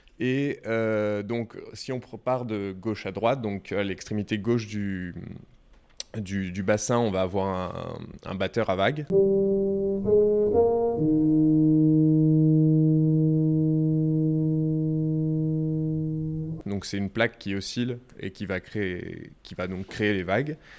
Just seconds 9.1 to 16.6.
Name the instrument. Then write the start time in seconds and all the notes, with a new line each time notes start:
tuba
9.10 G3
10.04 G#3
10.53 A#3
10.97 D#3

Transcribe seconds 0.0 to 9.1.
Et euh, donc, si on part de gauche à droite, donc à l'extrémité gauche du, du, bassin, on va avoir un, batteur à vagues.